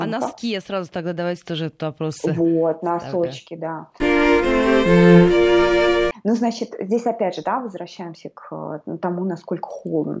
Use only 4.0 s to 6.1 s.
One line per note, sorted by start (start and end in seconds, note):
4.00 4.44 A#3
4.00 4.43 D4
4.00 4.63 F4
4.00 4.42 A#4
4.42 4.85 A3
4.42 4.86 C4
4.42 5.27 C5
4.64 4.86 G4
4.85 5.28 F3
4.85 6.11 F4
4.85 5.29 A4
5.28 6.11 A#3
5.28 6.11 A#4
5.28 6.11 D5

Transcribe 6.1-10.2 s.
Ну, значит, здесь опять же, да, возвращаемся к э, тому, насколько холодно.